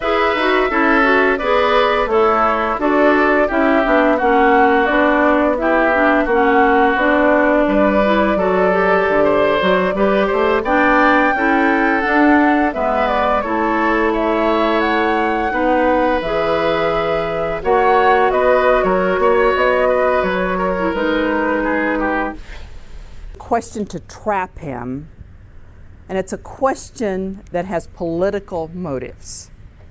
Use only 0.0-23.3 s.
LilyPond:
<<
  \new Staff \with { instrumentName = "flute" } { \time 4/4 \tempo 4 = 86 e''2 d''4 cis''4 | d''4 e''4 fis''4 d''4 | e''4 fis''4 d''2~ | d''2.~ d''16 g''8.~ |
g''4~ g''16 fis''4 e''8 d''8 cis''8.~ | cis''16 e''4 fis''2 e''8.~ | e''4~ e''16 fis''4 dis''8. cis''4 | dis''4 cis''4 b'2 | }
  \new Staff \with { instrumentName = "oboe" } { \time 4/4 b'4 a'4 b'4 e'4 | a'4 g'4 fis'2 | g'4 fis'2 b'4 | a'4~ a'16 c''4 b'8 c''8 d''8.~ |
d''16 a'2 b'4 a'8.~ | a'16 cis''2 b'4.~ b'16~ | b'4~ b'16 cis''4 b'8. ais'8 cis''8~ | cis''8 b'4 ais'4. gis'8 g'8 | }
  \new Staff \with { instrumentName = "clarinet" } { \time 4/4 gis'8 fis'8 e'8 fis'8 gis'4 a'4 | fis'4 e'8 d'8 cis'4 d'4 | e'8 d'8 cis'4 d'4. e'8 | fis'8 g'4~ g'16 fis'8 g'4 d'8.~ |
d'16 e'4 d'4 b4 e'8.~ | e'2~ e'16 dis'4 gis'8.~ | gis'4~ gis'16 fis'2~ fis'8.~ | fis'4.~ fis'16 e'16 dis'2 | }
  \new Staff \with { instrumentName = "bassoon" } { \time 4/4 e'8 dis'8 cis'4 b4 a4 | d'4 cis'8 b8 ais4 b4~ | b4 ais4 b4 g4 | fis4 d8. fis8 g8 a8 b8.~ |
b16 cis'4 d'4 gis4 a8.~ | a2~ a16 b4 e8.~ | e4~ e16 ais4 b8. fis8 ais8 | b4 fis4 gis2 | }
>>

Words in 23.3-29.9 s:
question to trap him and it's a question that has political motives.